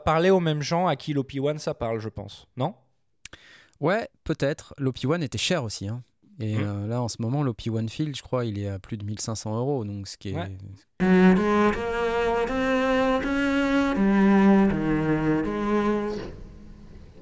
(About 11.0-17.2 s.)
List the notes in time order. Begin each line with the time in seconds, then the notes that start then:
11.00 F#3
11.36 G#3
11.73 A#3
12.48 C4
13.23 C#4
13.95 G3
14.71 D#3
15.43 G#3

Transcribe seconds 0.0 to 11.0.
parler aux mêmes gens à qui l'OP1 ça parle, je pense. Non? Ouais, peut-être. L'OP1 était cher aussi. hein. Et Mhm. euh, là, en ce moment, l'OP1 Field, je crois, il est à plus de 1500 euros. Donc, ce qui est. Ouais.